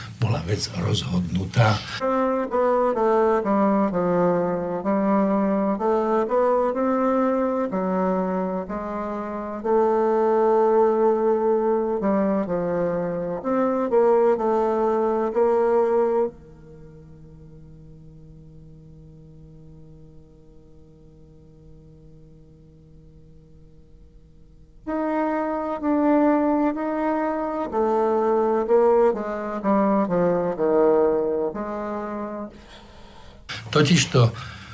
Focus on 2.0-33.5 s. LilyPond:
\new Staff \with { instrumentName = "bassoon" } { \time 4/4 \tempo 4 = 63 c'8 b8 a8 g8 f4 g4 | a8 b8 c'4 fis4 gis4 | a2~ a8 g8 f4 | c'8 ais8 a4 ais4 dis4~ |
dis1~ | dis1 | dis'4 d'4 dis'4 a4 | ais8 gis8 g8 f8 dis4 gis4 | }